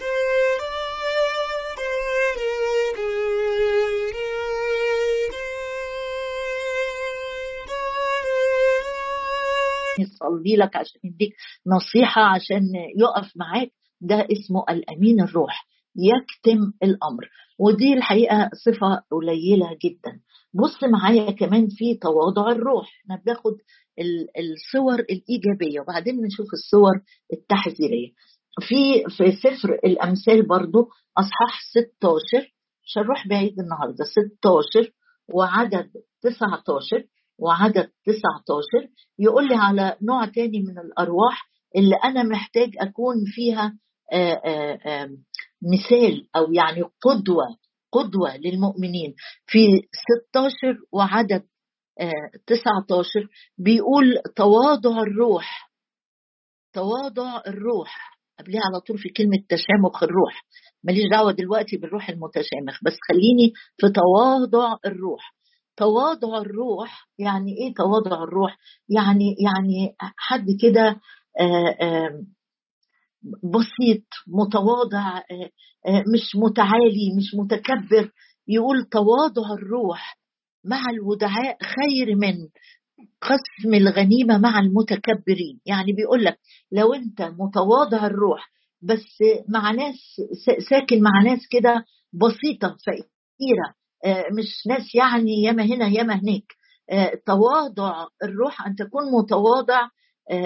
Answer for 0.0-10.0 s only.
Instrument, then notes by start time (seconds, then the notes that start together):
violin
0.00 C5
0.59 D5
1.76 C5
2.35 A#4
2.95 G#4
4.12 A#4
5.31 C5
7.67 C#5
8.23 C5
8.82 C#5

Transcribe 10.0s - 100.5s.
يصلي لك عشان يديك نصيحة عشان يقف معاك ده اسمه الأمين الروح يكتم الأمر. ودي الحقيقة صفة قليلة جدا. بص معايا كمان في تواضع الروح. إحنا بناخد الصور الإيجابية وبعدين نشوف الصور التحذيرية. في في سفر الأمثال برضو أصحاح 16 مش هنروح بعيد النهارده 16 وعدد 19 وعدد 19 يقول لي على نوع تاني من الأرواح اللي أنا محتاج أكون فيها آآ آآ مثال أو يعني قدوة قدوة للمؤمنين. في 16 وعدد 19 بيقول تواضع الروح تواضع الروح. قبلها على طول في كلمة تشامخ الروح. ماليش دعوة دلوقتي بالروح المتشامخ بس خليني في تواضع الروح. تواضع الروح يعني إيه تواضع الروح؟ يعني يعني حد كده بسيط متواضع مش متعالي مش متكبر يقول تواضع الروح مع الودعاء خير من قسم الغنيمة مع المتكبرين. يعني بيقول لك لو أنت متواضع الروح بس مع ناس ساكن مع ناس كده بسيطة فقيرة مش ناس يعني ياما هنا ياما هناك. تواضع الروح أن تكون متواضع